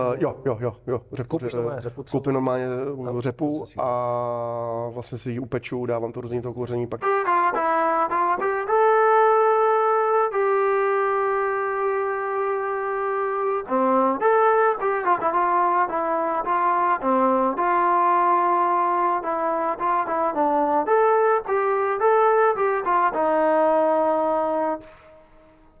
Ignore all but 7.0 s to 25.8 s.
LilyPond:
\new Staff \with { instrumentName = "trombone" } { \time 4/4 \tempo 4 = 108 g'8 f'8 e'4 f'8 g'8 a'4~ | a'2 g'2~ | g'1 | c'4 a'4 g'8 f'16 e'16 f'4 |
e'4 f'4 c'4 f'4~ | f'2 e'4 f'8 e'8 | d'4 a'4 g'4 a'4 | g'8 f'8 dis'2. | }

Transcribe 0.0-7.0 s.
jo, jo, jo, jo. Řepu, Koupíš normálně řepu? Koupím normálně no, řepu a vlastně si ji upeču, dávám to různě to kouření, pak